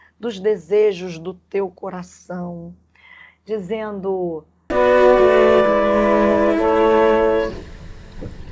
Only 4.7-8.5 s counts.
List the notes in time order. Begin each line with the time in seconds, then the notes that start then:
4.70 B3 F#4 B4 D5
5.18 A3
5.63 G#3 E4
6.56 A3 A4 C#5